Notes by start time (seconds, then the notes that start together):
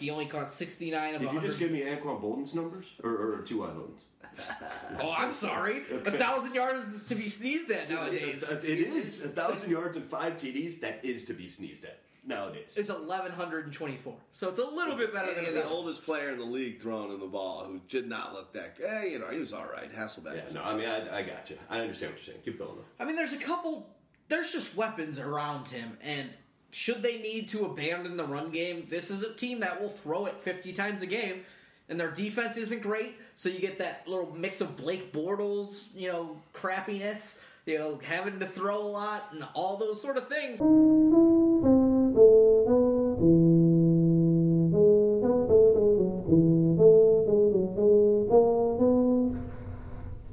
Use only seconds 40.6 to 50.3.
40.60 D#4
41.11 E4
41.62 C4
42.15 A3
42.66 B3
43.19 E3
44.72 G#3
45.22 B3
45.48 A3
45.74 G#3
45.97 F#3
46.27 E3
46.77 A3
47.26 G#3
47.52 F#3
47.76 G#3
48.29 A#3
48.78 B3